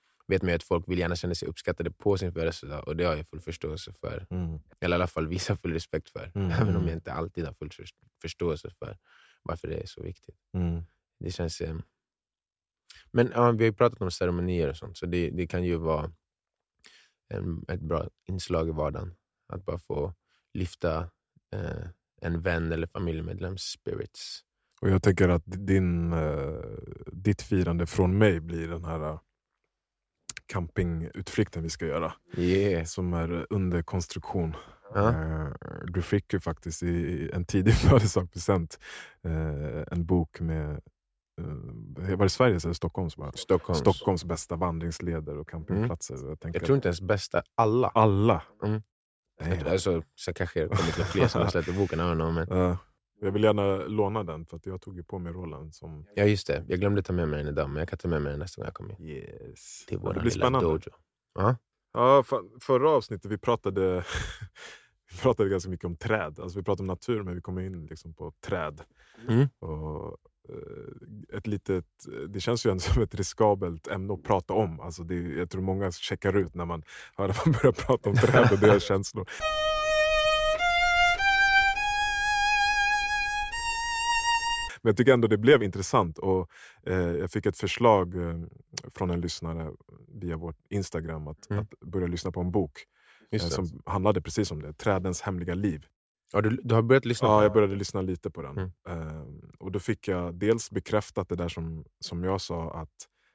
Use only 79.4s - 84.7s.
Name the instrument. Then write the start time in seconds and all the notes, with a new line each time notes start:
violin
79.40 D#5
80.58 F5
81.18 G5
81.75 G#5
83.51 A#5